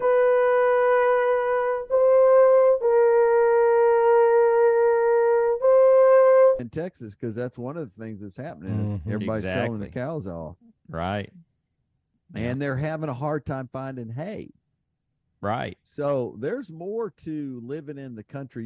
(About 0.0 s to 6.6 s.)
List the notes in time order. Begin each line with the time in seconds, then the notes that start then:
0.00 B4
1.90 C5
2.81 A#4
5.60 C5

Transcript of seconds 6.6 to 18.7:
in Texas because that's one of the things that's happening. Is Mhm. everybody's selling the cows off, Right. and they're having a hard time finding hay. Right. So there's more to living in the country.